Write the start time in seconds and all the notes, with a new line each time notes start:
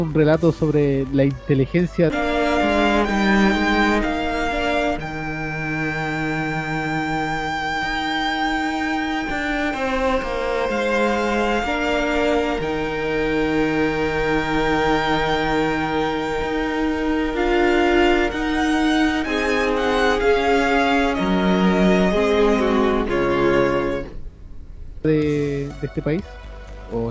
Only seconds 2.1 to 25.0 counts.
2.10 A#3 D4 A#4 F5
2.61 G#3
3.04 G3 D#4 G5
3.54 G#3
4.02 A#3 F5
4.50 D4
4.97 D#3 D#4 G5
7.82 D#4
9.29 D4
9.72 C4 C5
10.21 A#3
10.69 G#3 F5
11.63 A#3 D4 A#4
12.59 D#3 D#4 G5
16.42 D#4
17.34 D4 F4 F5
18.30 D#4 F#5
19.24 C4 G#4 G#5
19.76 F#5
20.20 C#4 F5
21.14 F#3 A#4 D#5
22.10 G#3 C4 G#4
22.59 F#4
23.06 C#3 G#3 F4 C#5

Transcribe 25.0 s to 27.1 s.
de, de este país, o